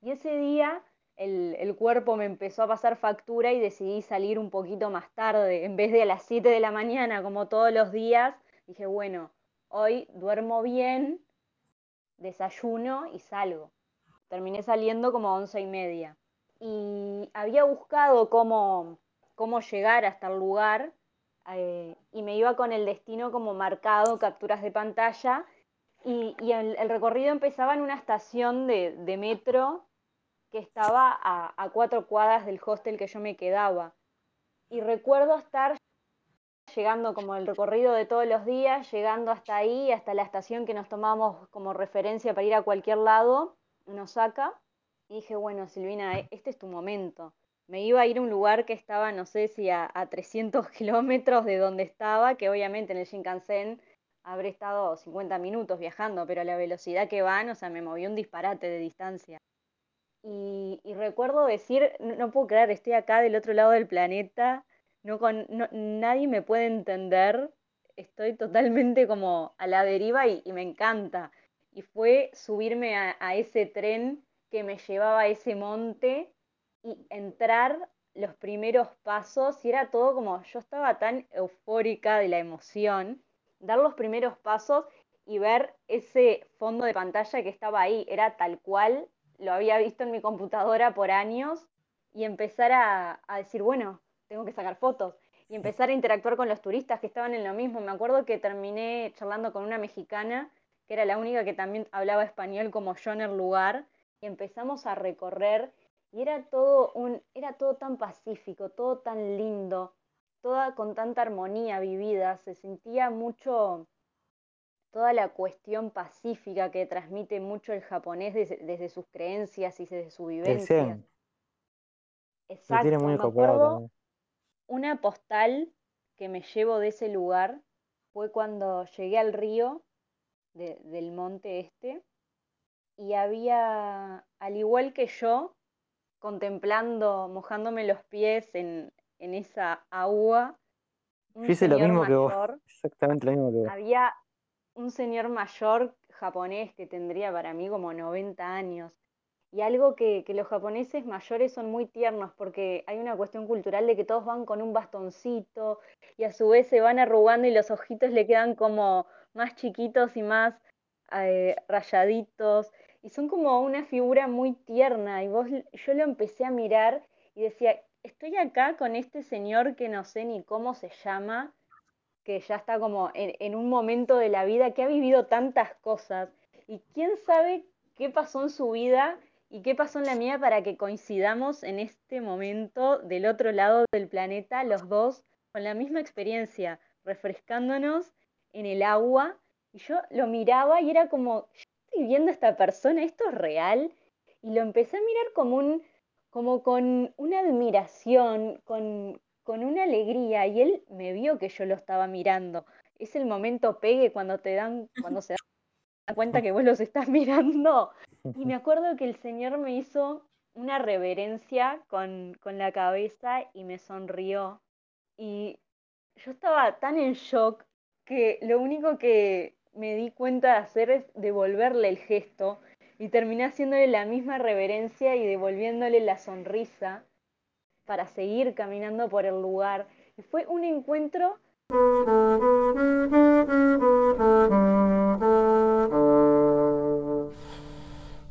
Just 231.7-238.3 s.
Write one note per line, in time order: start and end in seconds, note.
231.70 232.05 B3
232.05 232.38 A3
232.38 232.73 B3
232.73 233.08 C#4
233.10 233.45 D4
233.46 233.78 C#4
233.78 234.13 B3
234.18 234.48 A3
234.48 235.18 G3
235.19 235.89 A3
235.89 237.28 D3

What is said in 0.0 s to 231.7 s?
Y ese día el, el cuerpo me empezó a pasar factura y decidí salir un poquito más tarde, en vez de a las 7 de la mañana como todos los días, dije, bueno, hoy duermo bien, desayuno y salgo. Terminé saliendo como a once y media. Y había buscado cómo, cómo llegar hasta el lugar eh, y me iba con el destino como marcado, capturas de pantalla, y, y el, el recorrido empezaba en una estación de, de metro que estaba a, cuatro cuadras del hostel que yo me quedaba. Y recuerdo estar llegando como el recorrido de todos los días, llegando hasta ahí, hasta la estación que nos tomamos como referencia para ir a cualquier lado, en Osaka, Y dije, bueno, Silvina, e- este es tu momento. Me iba a ir a un lugar que estaba, no sé si a, a 300 kilómetros de donde estaba, que obviamente en el Shinkansen habré estado 50 minutos viajando, pero a la velocidad que van, o sea, me movió un disparate de distancia. Y, recuerdo decir, no, puedo creer, estoy acá del otro lado del planeta, no con, no- nadie me puede entender, estoy totalmente como a la deriva y, y me encanta. Y fue subirme a, a ese tren que me llevaba a ese monte y entrar los primeros pasos y era todo como, yo estaba tan eufórica de la emoción, dar los primeros pasos y ver ese fondo de pantalla que estaba ahí, era tal cual, lo había visto en mi computadora por años y empezar a, a decir, bueno, tengo que sacar fotos y empezar a interactuar con los turistas que estaban en lo mismo. Me acuerdo que terminé charlando con una mexicana, que era la única que también hablaba español como yo en el lugar, y empezamos a recorrer y era todo un, era todo tan pacífico, todo tan lindo, toda con tanta armonía vivida, se sentía mucho toda la cuestión pacífica que transmite mucho el japonés desde, desde sus creencias y desde su vivencia. Exacto, tiene muy me acuerdo una postal que me llevo de ese lugar fue cuando llegué al río de- del monte este y había, al igual que yo, contemplando, mojándome los pies en, en esa agua, un Yo hice lo señor mismo que vos, mayor, exactamente lo mismo que vos. había un señor mayor japonés que tendría para mí como 90 años. Y algo que, los japoneses mayores son muy tiernos porque hay una cuestión cultural de que todos van con un bastoncito y a su vez se van arrugando y los ojitos le quedan como más chiquitos y más eh, rayaditos. Y son como una figura muy tierna. Y vos, yo lo empecé a mirar y decía, estoy acá con este señor que no sé ni cómo se llama, que ya está como en, un momento de la vida, que ha vivido tantas cosas. Y quién sabe qué pasó en su vida y qué pasó en la mía para que coincidamos en este momento del otro lado del planeta, los dos con la misma experiencia, refrescándonos en el agua. Y yo lo miraba y era como, yo estoy viendo a esta persona, esto es real. Y lo empecé a mirar como un, como con una admiración, con, con una alegría. Y él me vio que yo lo estaba mirando. Es el momento pegue cuando te dan, cuando se dan cuenta que vos los estás mirando. Y me acuerdo que el Señor me hizo una reverencia con, con la cabeza y me sonrió. Y yo estaba tan en shock que lo único que me di cuenta de hacer es devolverle el gesto y terminé haciéndole la misma reverencia y devolviéndole la sonrisa para seguir caminando por el lugar. Y fue un encuentro